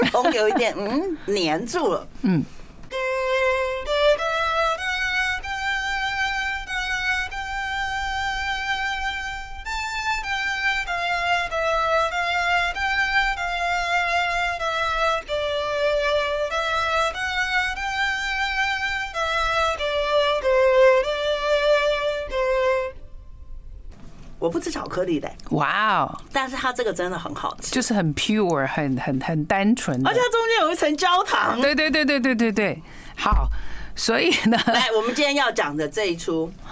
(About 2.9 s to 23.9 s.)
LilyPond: \new Staff \with { instrumentName = "violin" } { \time 4/4 \tempo 4 = 96 c''4. d''8 e''4 fis''4 | g''2 fis''4 g''4~ | g''2~ g''8. a''4 g''16~ | g''8. f''4 e''4 f''4 g''16~ |
g''8. f''2 e''4 d''16~ | d''4.~ d''16 e''4 fis''4 g''16~ | g''2 e''4 d''4 | c''4 d''2 c''4 | }